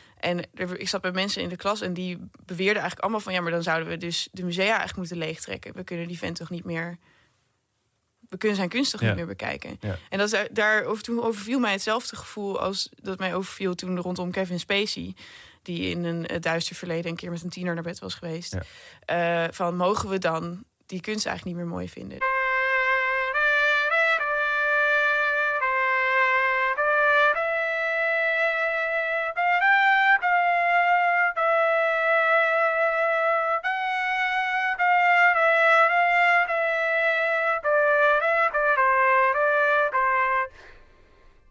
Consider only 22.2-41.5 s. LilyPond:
\new Staff \with { instrumentName = "trumpet" } { \time 4/4 \tempo 4 = 105 c''2 d''4 e''8 d''8~ | d''2 c''2 | d''4 e''2.~ | e''8 f''8 g''4 f''2 |
e''1 | fis''2 f''4 e''4 | f''4 e''2 d''4 | e''8 d''8 c''4 d''4 c''4 | }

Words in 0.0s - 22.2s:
En er, ik zat bij mensen in de klas en die beweerden eigenlijk allemaal van... ja, maar dan zouden we dus de musea eigenlijk moeten leegtrekken. We kunnen die vent toch niet meer... We kunnen zijn kunst toch Ja. niet meer bekijken. Ja. En dat, is- daar over, toen overviel mij hetzelfde gevoel... als dat mij overviel toen rondom Kevin Spacey... die in een eh, duister verleden een keer met een tiener naar bed was geweest. Eh, van, mogen we dan die kunst eigenlijk niet meer mooi vinden?